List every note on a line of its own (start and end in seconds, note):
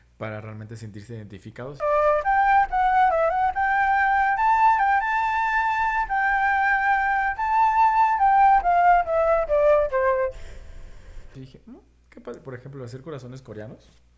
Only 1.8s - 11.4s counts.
1.80 2.23 D5
2.24 2.66 G5
2.70 3.10 F#5
3.10 3.30 E5
3.30 3.51 F#5
3.54 4.37 G5
4.37 4.79 A5
4.79 5.00 G5
5.00 6.06 A5
6.08 7.36 G5
7.36 8.18 A5
8.18 8.61 G5
8.62 9.04 F5
9.05 9.47 E5
9.47 9.90 D5
9.90 10.33 C5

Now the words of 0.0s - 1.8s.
para realmente sentirse identificados.